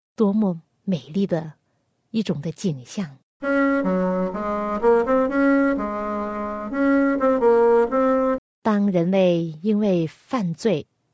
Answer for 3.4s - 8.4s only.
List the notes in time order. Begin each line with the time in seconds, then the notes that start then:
3.42 C#4
3.83 F#3
4.33 G#3
4.81 A#3
5.05 C4
5.28 C#4
5.77 G#3
6.70 C#4
7.19 C4
7.39 A#3
7.90 C4